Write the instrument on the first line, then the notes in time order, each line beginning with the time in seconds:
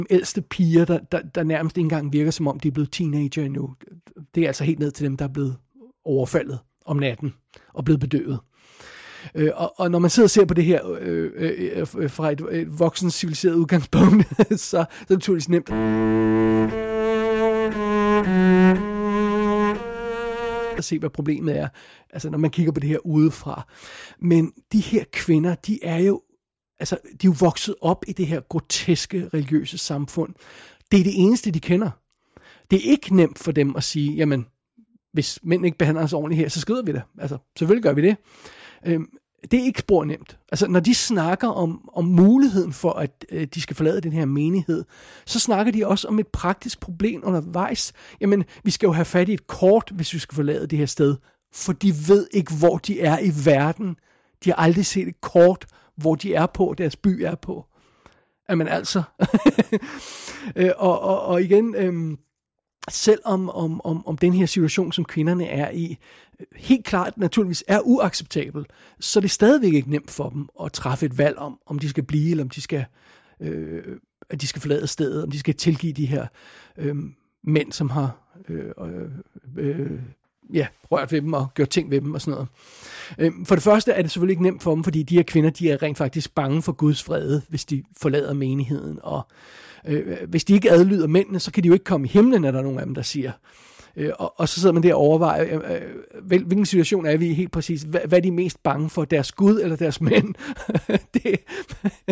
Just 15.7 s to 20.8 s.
cello
15.70 A2
16.70 A3
17.73 G#3
18.25 F#3
18.76 G#3
19.75 A#3